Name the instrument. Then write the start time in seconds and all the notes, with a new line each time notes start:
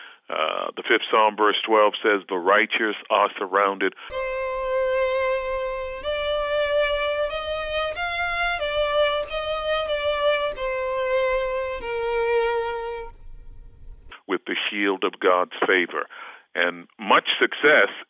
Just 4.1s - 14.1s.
violin
4.10 C5
6.03 D5
7.30 D#5
7.95 F5
8.59 D5
9.29 D#5
9.87 D5
10.56 C5
11.80 A#4